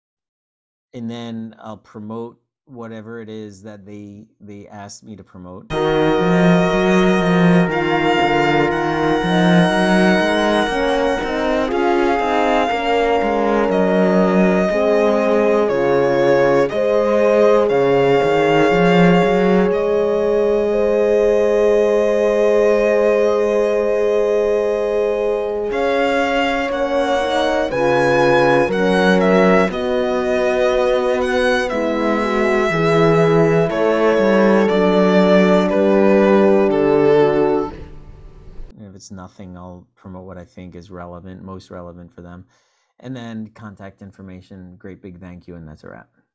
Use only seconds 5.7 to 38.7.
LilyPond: <<
  \new Staff \with { instrumentName = "violin" } { \time 4/4 \tempo 4 = 60 dis''2 f''4 fis''4~ | fis''2 f''2 | dis''2 cis''4 dis''4 | f''2 dis''2~ |
dis''1 | f''4 fis''4 gis''4 fis''8 e''8 | dis''4. fis''8 e''2 | cis''4 d''4 b'4 a'4 | }
  \new Staff \with { instrumentName = "horn" } { \time 4/4 ais'1~ | ais'2 gis'4 ais'4~ | ais'4 gis'2 c''4 | cis''2. c''4~ |
c''1 | cis''2 b'4 ais'4 | fis'2 e'8 fis'8 gis'4 | a'2 g'4. fis'8 | }
  \new Staff \with { instrumentName = "horn" } { \time 4/4 fis'2 f'4. dis'8~ | dis'4 cis'8 dis'8 f'8 dis'8 cis'4~ | cis'4 c'4 f'4 gis'4~ | gis'1~ |
gis'1~ | gis'4 cis'8 dis'8 f'4 cis'4 | b2. e'4~ | e'4 d'2. | }
  \new Staff \with { instrumentName = "cello" } { \time 4/4 dis8 f8 fis8 f8 dis8 d8 dis8 f8 | fis8 gis8 ais8 c'8 cis'8 c'8 ais8 gis8 | fis4 gis4 cis4 gis4 | cis8 dis8 f8 fis8 gis2~ |
gis1 | cis'4 ais4 cis4 fis4 | b2 gis4 e4 | a8 g8 fis4 g4 d4 | }
>>